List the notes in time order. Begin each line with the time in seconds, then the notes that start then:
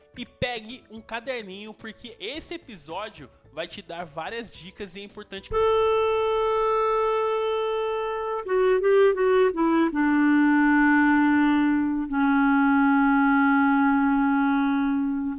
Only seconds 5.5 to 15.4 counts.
5.51 A4
8.45 F#4
8.80 G4
9.14 F#4
9.53 E4
9.92 D4
12.08 C#4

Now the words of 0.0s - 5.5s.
e pegue um caderninho, porque esse episódio vai te dar várias dicas e é importante